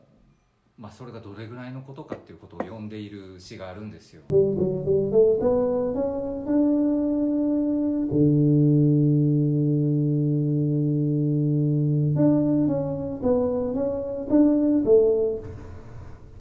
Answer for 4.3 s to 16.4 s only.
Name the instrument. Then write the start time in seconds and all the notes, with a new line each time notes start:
tuba
4.30 G3
4.58 F#3
4.85 G3
5.11 A3
5.40 B3
5.94 C#4
6.46 D4
8.11 D3
12.16 D4
12.67 C#4
13.22 B3
13.74 C#4
14.29 D4
14.85 A3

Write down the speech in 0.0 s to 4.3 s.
まあそれがどれぐらいのことかっていうことを読んでいる詩があるんですよ。